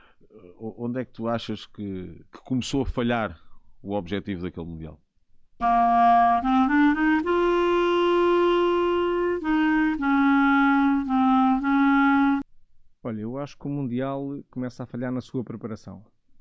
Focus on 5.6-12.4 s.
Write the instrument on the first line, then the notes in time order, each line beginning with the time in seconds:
clarinet
5.60 A#3
6.42 C4
6.68 D4
6.93 D#4
7.23 F4
9.41 D#4
9.98 C#4
11.05 C4
11.60 C#4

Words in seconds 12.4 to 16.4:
Olha, eu acho que o Mundial começa a falhar na sua preparação.